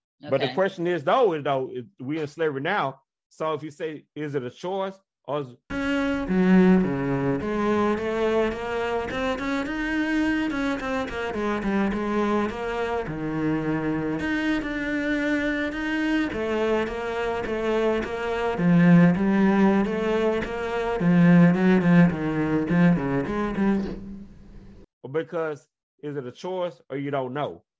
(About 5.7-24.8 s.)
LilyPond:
\new Staff \with { instrumentName = "cello" } { \time 4/4 \tempo 4 = 106 cis'4 fis4 cis4 gis4 | a4 ais4 c'8 cis'8 dis'4~ | dis'8 cis'8 c'8 ais8 gis8 g8 gis4 | ais4 dis2 dis'8. d'16~ |
d'4.~ d'16 dis'4 a4 ais16~ | ais8. a4 ais4 f4 g16~ | g4 a4 ais4 f4 | fis8 f8 dis4 f8 cis8 gis8 g8 | }